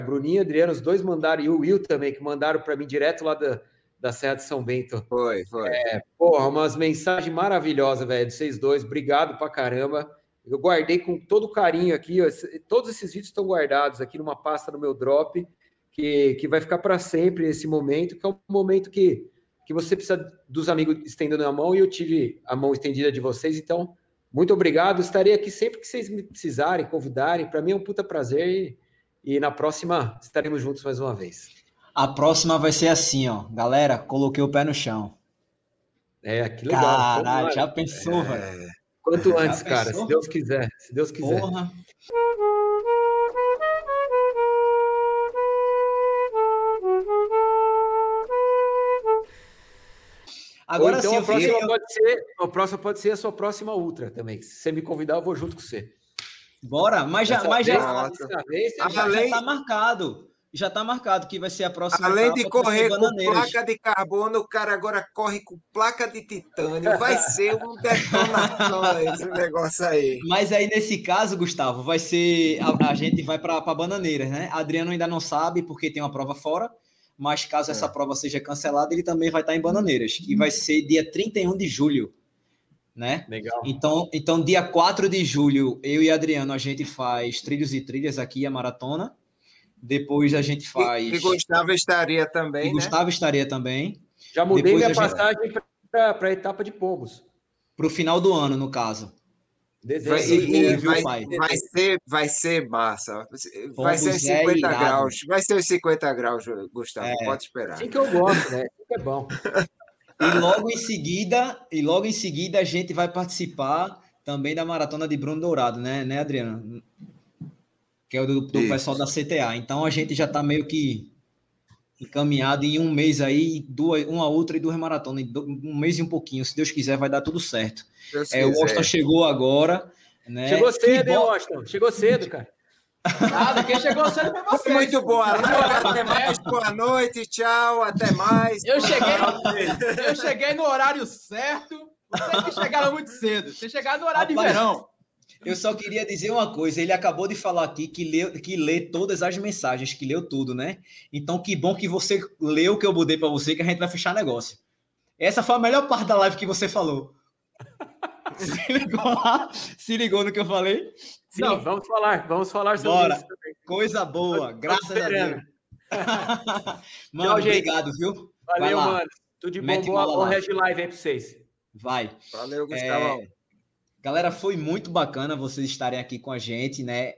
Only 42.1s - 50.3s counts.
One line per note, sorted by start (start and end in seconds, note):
42.10 42.35 A#4
42.35 42.82 G#4
42.82 43.31 A#4
43.33 43.57 B4
43.58 43.83 D#5
43.84 44.08 C#5
44.08 44.32 B4
44.33 45.31 A#4
45.32 46.30 B4
46.30 46.78 A4
46.78 47.03 F#4
47.03 47.27 G#4
47.27 48.26 A4
48.28 49.01 B4
49.01 49.26 A4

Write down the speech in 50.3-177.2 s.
Agora então, sim, a próxima, eu... pode ser, a próxima pode ser a sua próxima ultra também. Se você me convidar, eu vou junto com você. Bora, mas já, mas já, já, já tá marcado. Já tá marcado que vai ser a próxima. Além de correr com placa de carbono, o cara agora corre com placa de titânio. Vai ser um detonação esse negócio aí. Mas aí, nesse caso, Gustavo, vai ser. A, a gente vai para Bananeiras, né? Adriano ainda não sabe, porque tem uma prova fora mas caso é. essa prova seja cancelada, ele também vai estar em Bananeiras, que vai ser dia 31 de julho, né? Legal. Então, então dia 4 de julho, eu e Adriano, a gente faz trilhos e trilhas aqui, a maratona. Depois a gente faz... E, e Gustavo estaria também, e né? Gustavo estaria também. Já mudei Depois minha passagem gente... para a etapa de Pomos. Para o final do ano, no caso. Vai, e, vai, vai, ser, vai ser massa. Vai ser 50 é graus. Vai ser 50 graus, Gustavo. É. Pode esperar. Assim que eu gosto, né? Assim que é bom. E logo em seguida, e logo em seguida a gente vai participar também da maratona de Bruno Dourado, né, né Adriano? Que é o do, do pessoal da CTA. Então a gente já está meio que encaminhado em um mês aí, duas, uma outra e duas maratonas, um mês e um pouquinho. Se Deus quiser, vai dar tudo certo. é, o Washington chegou agora. Né? Chegou cedo, hein, Washington? Chegou cedo, cara. Nada, quem chegou cedo foi você. Muito boa. Até mais. Boa noite. Tchau. Até mais. Eu cheguei, eu cheguei no horário certo. Vocês que chegaram muito cedo. Vocês chegaram no horário Rapaz, de verão. Eu só queria dizer uma coisa. Ele acabou de falar aqui que leu, que lê todas as mensagens, que leu tudo, né? Então, que bom que você leu o que eu mudei para você, que a gente vai fechar negócio. Essa foi a melhor parte da live que você falou. Se ligou lá? Se ligou no que eu falei? Sim, Não. vamos falar, vamos falar sobre Bora. isso. Também. Coisa boa, graças a Deus. mano, Tchau, obrigado, viu? Valeu, mano. Tudo de bom, boa, Red Live aí pra vocês. Vai. Valeu, Gustavo. É... Galera, foi muito bacana vocês estarem aqui com a gente, né?